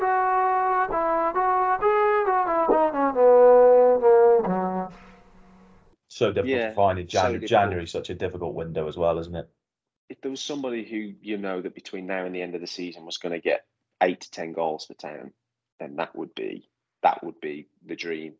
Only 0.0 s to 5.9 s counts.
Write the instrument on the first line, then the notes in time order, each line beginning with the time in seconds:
trombone
0.00 F#4
0.91 E4
1.35 F#4
1.81 G#4
2.26 F#4
2.46 E4
2.70 D#4
2.92 C#4
3.14 B3
3.99 A#3
4.45 F#3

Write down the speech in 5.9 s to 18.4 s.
So difficult Yeah, to find in so January. difficult. January such a difficult window as well, isn't it? If there was somebody who you know that between now and the end of the season was going to get eight to ten goals for Town, then that would be that would be the dream.